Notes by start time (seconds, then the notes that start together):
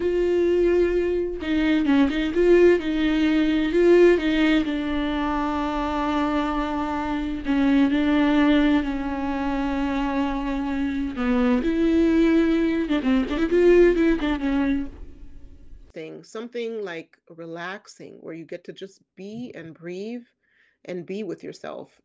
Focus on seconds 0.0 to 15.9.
0.00 F4
1.41 D#4
1.85 C#4
2.09 D#4
2.34 F4
2.79 D#4
3.72 F4
4.18 D#4
4.64 D4
7.45 C#4
7.91 D4
8.83 C#4
11.15 B3
11.63 E4
12.88 D4
13.02 C4
13.29 D4
13.37 E4
13.49 F4
13.96 E4
14.20 D4
14.39 C#4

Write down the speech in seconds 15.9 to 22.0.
thing, something like relaxing where you get to just be and breathe and be with yourself.